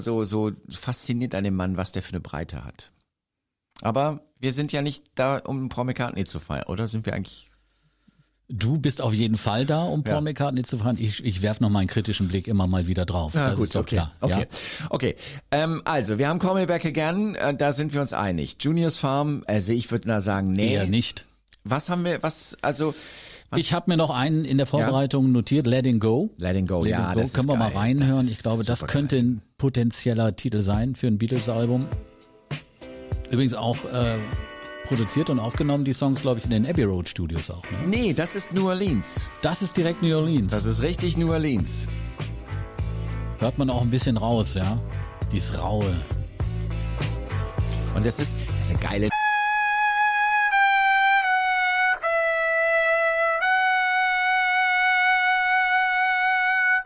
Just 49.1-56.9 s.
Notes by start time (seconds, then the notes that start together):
49.10 G#5
50.51 G5
51.23 F#5
52.02 E5
53.40 F#5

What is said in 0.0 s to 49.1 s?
so, so fasziniert an dem Mann, was der für eine Breite hat. Aber wir sind ja nicht da, um Paul McCartney zu feiern, oder? Sind wir eigentlich? Du bist auf jeden Fall da, um Paul Ja. McCartney zu fahren. Ich, ich werf noch mal einen kritischen Blick immer mal wieder drauf. das ist doch okay. klar. Okay, Ja? okay. Ähm, also, wir haben Call Me Back Again, äh, da sind wir uns einig. Juniors Farm, also ich würde da sagen, nee. Eher nicht. Was haben wir, was, also, was, Ich habe mir noch einen in der Vorbereitung notiert, Letting Go. Letting Go, ja, Go. das ist Können wir mal geil. reinhören. Das ist ich glaube, das könnte ein potenzieller Titel sein für ein Beatles-Album. Übrigens auch äh, produziert und aufgenommen, die Songs, glaube ich, in den Abbey Road Studios auch. Ne? nee, das ist New Orleans. Das ist direkt New Orleans. Das ist richtig New Orleans. Hört man auch ein bisschen raus, ja. Dies Raue. Und das ist, das ist eine geile